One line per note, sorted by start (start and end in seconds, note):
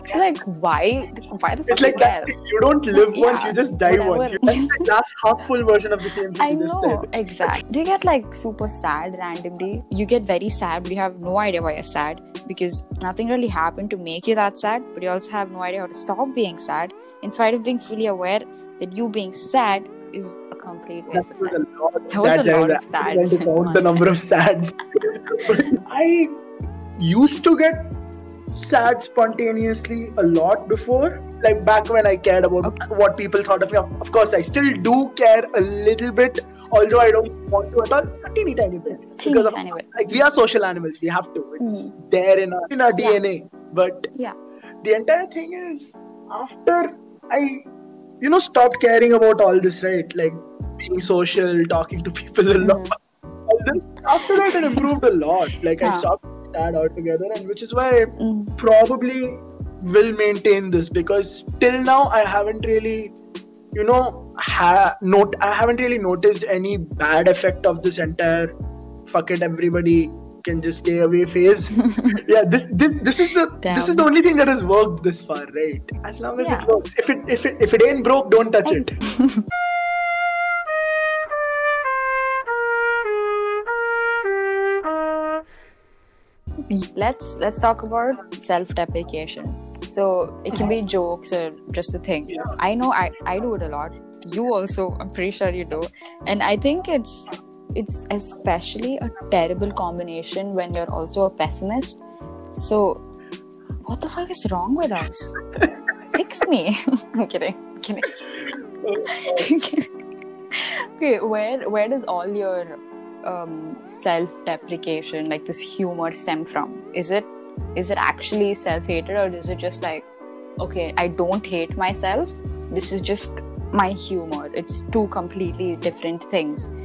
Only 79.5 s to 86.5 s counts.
79.50 80.66 F5
80.66 81.25 D#5
81.30 81.84 D5
81.84 82.43 C5
82.46 83.04 A#4
83.04 83.63 G#4
83.66 84.24 A#4
84.24 84.83 G4
84.84 85.44 D#4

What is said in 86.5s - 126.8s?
let's let's talk about self-deprecation so it can be jokes or just a thing. Yeah. i know i i do it a lot. You also i'm pretty sure you do. And i think it's it's especially a terrible combination when you're also a pessimist. So what the fuck is wrong with us? Fix me. I'm kidding. I'm kidding. Okay where where does all your um, self-deprecation like this humor stem from? Is it is it actually self-hatred or is it just like okay i don't hate myself? This is just my humor. It's two completely different things